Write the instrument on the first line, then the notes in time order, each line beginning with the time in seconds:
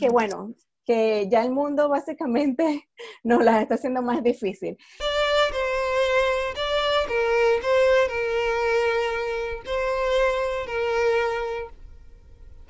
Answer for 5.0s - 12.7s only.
violin
5.00 D5
5.52 C5
6.55 D5
7.08 A#4
7.62 C5
8.08 A#4
9.65 C5
10.66 A#4